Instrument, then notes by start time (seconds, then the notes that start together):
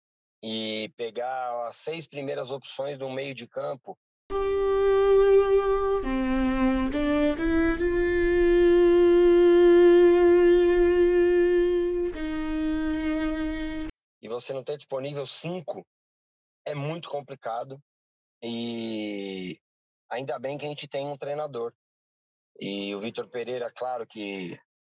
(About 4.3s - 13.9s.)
viola
4.30 G4
6.03 C4
6.92 D4
7.38 E4
7.78 F4
12.14 D#4